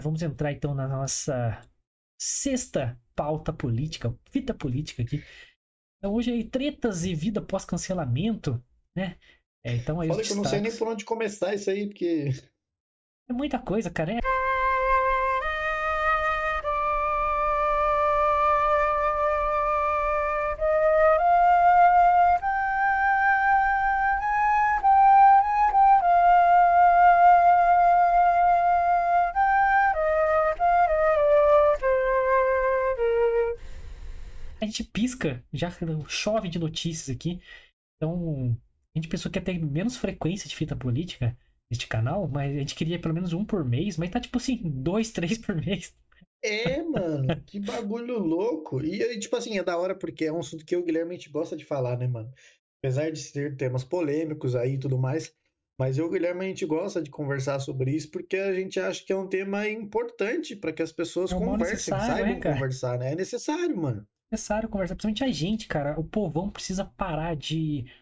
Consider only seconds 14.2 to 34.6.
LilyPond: \new Staff \with { instrumentName = "flute" } { \time 4/4 \tempo 4 = 99 c''2 dis''2 | d''1~ | d''2~ d''8 dis''4 f''8~ | f''4. g''2~ g''8~ |
g''8 gis''4 g''4 gis''8 g''8 f''8~ | f''1~ | f''4 g''4 dis''4 f''8 dis''8 | d''4 c''2 ais'4 | }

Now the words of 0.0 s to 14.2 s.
Vamos entrar então na nossa sexta pauta política, fita política aqui. Então hoje aí, tretas e vida pós-cancelamento, né? É, então aí Olha que eu não sei nem por onde começar isso aí, porque. É muita coisa, cara.